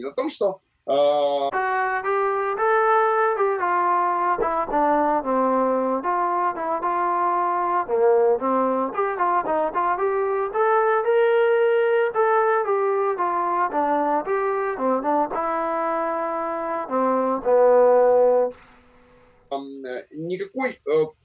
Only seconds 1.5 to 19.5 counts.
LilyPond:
\new Staff \with { instrumentName = "trombone" } { \time 4/4 \tempo 4 = 113 fis'4 g'4 a'4. g'8 | f'4. e'8 d'4 c'4~ | c'8 f'4 e'8 f'2 | ais4 c'4 g'8 f'8 dis'8 f'8 |
g'4 a'4 ais'2 | a'4 g'4 f'4 d'4 | g'4 c'8 d'8 e'2~ | e'4 c'4 b2 | }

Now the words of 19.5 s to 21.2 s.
никакой, э,